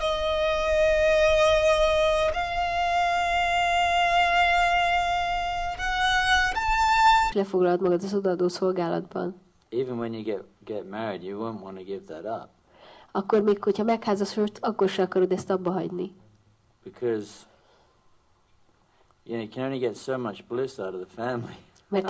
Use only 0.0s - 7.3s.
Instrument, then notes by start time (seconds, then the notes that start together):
violin
0.00 D#5
2.33 F5
5.77 F#5
6.55 A5